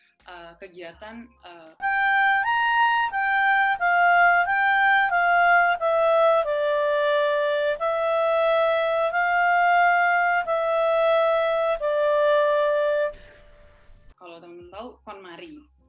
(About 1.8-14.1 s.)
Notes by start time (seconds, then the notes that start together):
1.80 G5
2.43 A#5
3.10 G5
3.79 F5
4.45 G5
5.09 F5
5.79 E5
6.44 D5
7.79 E5
9.11 F5
10.45 E5
11.79 D5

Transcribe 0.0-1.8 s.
uh, kegiatan uh,